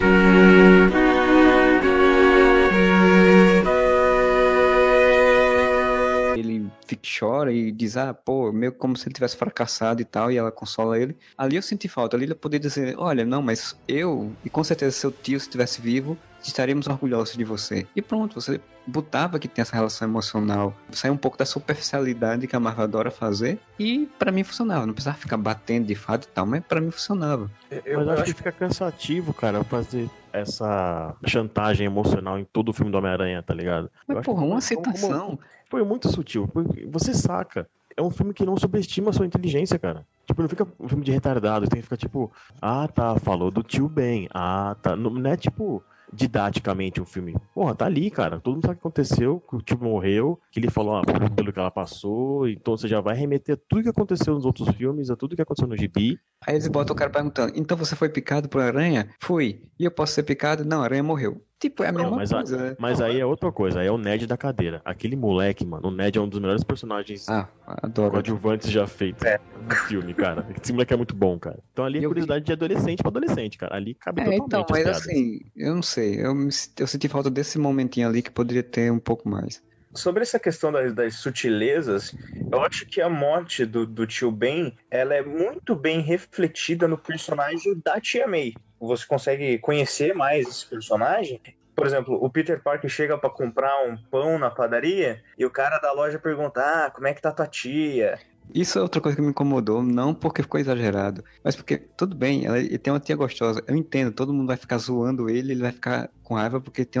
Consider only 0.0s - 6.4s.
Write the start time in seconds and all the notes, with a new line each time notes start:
0.00 F#3 C#4 F#4 A#4
0.88 B3 D#4 F#4
1.79 A#3 C#4 F#4 C#5
2.70 F#3 A#4
2.77 F#4
3.64 B3 B4 D#5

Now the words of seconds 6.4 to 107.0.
ele fica, chora e diz, ah, pô, meio como se ele tivesse fracassado e tal, e ela consola ele. Ali eu senti falta, ali ele poderia dizer, olha, não, mas eu, e com certeza seu tio, se estivesse vivo, estaríamos orgulhosos de você. E pronto, você botava que tem essa relação emocional, sai um pouco da superficialidade que a Marvel adora fazer, e pra mim funcionava, não precisava ficar batendo de fato e tal, mas pra mim funcionava. Eu, Mas eu acho que fica cansativo, cara, fazer essa chantagem emocional em todo o filme do Homem-Aranha, tá ligado? Eu Mas, acho porra, uma citação... Foi muito sutil. Você saca. É um filme que não subestima a sua inteligência, cara. Tipo, não fica um filme de retardado. Tem que ficar tipo, ah, tá, falou do tio Ben. Ah, tá. Não, não é tipo didaticamente um filme. Porra, tá ali, cara. Todo mundo sabe o que aconteceu, que o tio morreu, que ele falou ah, pelo que ela passou. Então você já vai remeter a tudo que aconteceu nos outros filmes, a tudo que aconteceu no gibi. Aí eles botam o cara perguntando, então você foi picado por aranha? Fui. E eu posso ser picado? Não, a aranha morreu. Tipo, é a Não, mesma mas, a- coisa, né? mas aí é outra coisa, aí é o Ned da cadeira. Aquele moleque, mano, o Ned é um dos melhores personagens Ah, adoro. coadjuvantes já feitos no filme, cara. Esse moleque é muito bom, cara. Então ali é eu curiosidade de adolescente pra adolescente, cara. Ali cabe É, totalmente então, as mas assim, eu não sei. Eu, me- eu senti falta desse momentinho ali que poderia ter um pouco mais. Sobre essa questão das, das sutilezas, eu acho que a morte do, do tio Ben, ela é muito bem refletida no personagem da tia May. Você consegue conhecer mais esse personagem. Por exemplo, o Peter Parker chega pra comprar um pão na padaria e o cara da loja pergunta: Ah, como é que tá tua tia? Isso é outra coisa que me incomodou, não porque ficou exagerado, mas porque, tudo bem, ela, ele tem uma tia gostosa. Eu entendo, todo mundo vai ficar zoando ele, ele vai ficar com raiva porque tem